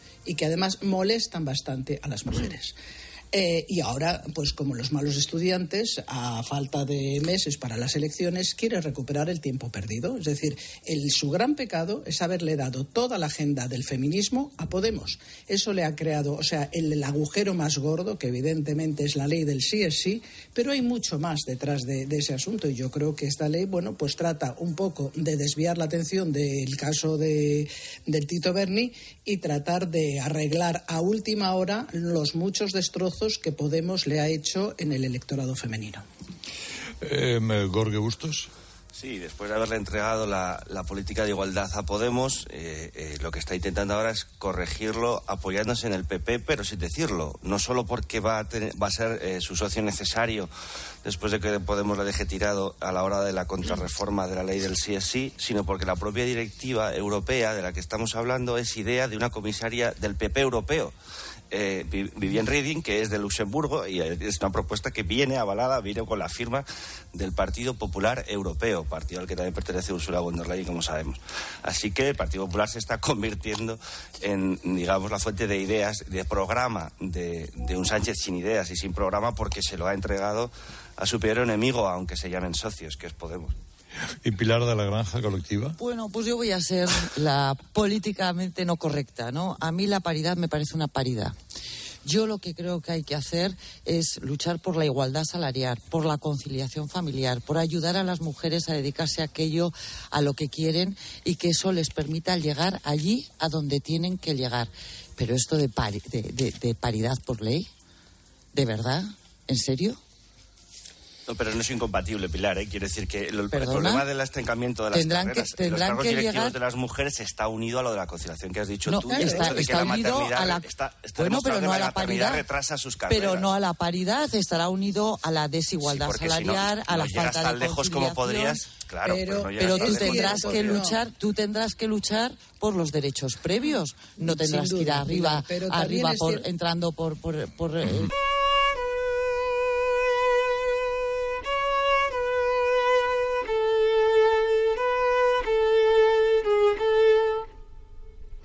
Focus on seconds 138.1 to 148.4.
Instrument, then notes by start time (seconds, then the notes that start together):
violin
138.10 C#5
138.75 B4
141.44 C#5
142.11 B4
143.46 A4
144.76 B4
145.45 A4
146.43 G#4
146.78 A4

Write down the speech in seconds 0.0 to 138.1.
y que además molestan bastante a las mujeres. Eh, y ahora, pues como los malos estudiantes, a falta de meses para las elecciones, quiere recuperar el tiempo perdido. Es decir, el, su gran pecado es haberle dado toda la agenda del feminismo a Podemos. Eso le ha creado, o sea, el, agujero más gordo, que evidentemente es la ley del sí es sí, pero hay mucho más detrás de, de ese asunto. Y yo creo que esta ley, bueno, pues trata un poco de desviar la atención del caso de, del Tito Berni y tratar de arreglar a última hora los muchos destrozos que Podemos le ha hecho en el electorado femenino. Eh, Gorge Bustos. Sí, después de haberle entregado la, la política de igualdad a Podemos, eh, eh, lo que está intentando ahora es corregirlo apoyándose en el PP, pero sin decirlo. No solo porque va a, tener, va a ser eh, su socio necesario después de que Podemos le deje tirado a la hora de la contrarreforma de la ley del sí es sí, sino porque la propia directiva europea de la que estamos hablando es idea de una comisaria del PP europeo eh, Vivian Reding, que es de Luxemburgo, y es una propuesta que viene avalada, viene con la firma del Partido Popular Europeo, partido al que también pertenece Ursula von der Leyen, como sabemos. Así que el Partido Popular se está convirtiendo en, digamos, la fuente de ideas, de programa de, de un Sánchez sin ideas y sin programa, porque se lo ha entregado a su peor enemigo, aunque se llamen socios, que es Podemos. ¿Y Pilar de la Granja Colectiva? Bueno, pues yo voy a ser la políticamente no correcta, ¿no? A mí la paridad me parece una paridad. Yo lo que creo que hay que hacer es luchar por la igualdad salarial, por la conciliación familiar, por ayudar a las mujeres a dedicarse a aquello a lo que quieren y que eso les permita llegar allí a donde tienen que llegar. Pero esto de, pari de, paridad por ley, ¿de verdad? ¿En serio? No, pero no es incompatible, Pilar. ¿eh? Quiero decir que el, problema del estancamiento de las Tendrán carreras, que- los cargos que directivos llegar- de las mujeres está unido a lo de la conciliación que has dicho No, tú. claro, está- de unido a la- está, está Bueno, pero no a la paridad. retrasa sus carreras. Pero no a la paridad, estará unido a la desigualdad Sí, porque si no, salarial, a no la llegas falta tan de lejos como podrías, claro, pero, pues no pero tú tendrás que No. luchar, tú tendrás que luchar por los derechos previos. No tendrás que ir arriba, pero arriba es por, cierto- entrando por, por, por el